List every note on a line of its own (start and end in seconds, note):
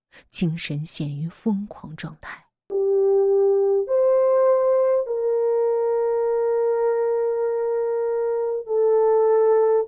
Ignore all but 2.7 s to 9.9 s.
2.70 3.87 G4
3.87 5.06 C5
5.06 8.66 A#4
8.66 9.86 A4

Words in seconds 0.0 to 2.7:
精神陷于疯狂状态，